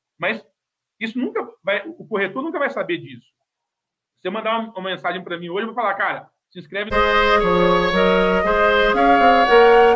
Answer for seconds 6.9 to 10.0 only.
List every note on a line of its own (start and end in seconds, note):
6.90 7.42 G#3
6.90 7.93 G#4
6.90 7.39 C5
6.90 7.42 D#5
7.39 7.91 F3
7.39 8.42 C#5
7.39 7.93 C#5
7.91 8.43 F#3
7.91 8.44 A#4
7.91 8.94 D#5
8.44 8.93 G#3
8.44 9.46 G#4
8.44 8.96 C5
8.93 9.19 C#4
8.93 9.95 C#5
8.93 9.45 F5
9.19 9.44 C4
9.45 9.95 A#3
9.45 9.95 A#4
9.45 9.95 F#5